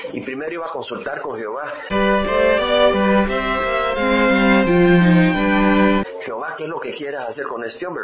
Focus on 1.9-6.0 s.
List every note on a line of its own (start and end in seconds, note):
1.90 2.24 G3
1.90 3.98 G4
1.90 2.24 B4
1.90 3.27 D5
2.26 2.58 A3
2.26 2.59 C5
2.58 2.93 B3
2.58 2.92 D5
2.92 3.27 G3
2.92 3.27 B4
3.27 3.62 C4
3.27 5.34 C5
3.27 3.95 E5
3.63 3.96 A#3
3.95 4.30 G#3
3.95 4.67 C4
3.95 4.64 F5
4.30 4.64 G3
4.64 5.33 F3
4.64 5.01 F4
4.64 6.03 G5
5.01 5.34 D#4
5.34 6.03 G3
5.34 6.03 D4
5.34 6.03 B4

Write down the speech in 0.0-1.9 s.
Y primero iba a consultar con Jehová,